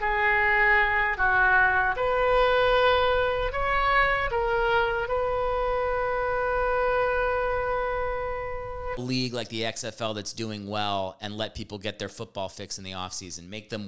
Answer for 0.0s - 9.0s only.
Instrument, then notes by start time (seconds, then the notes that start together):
oboe
0.00 G#4
1.17 F#4
1.96 B4
3.52 C#5
4.31 A#4
5.08 B4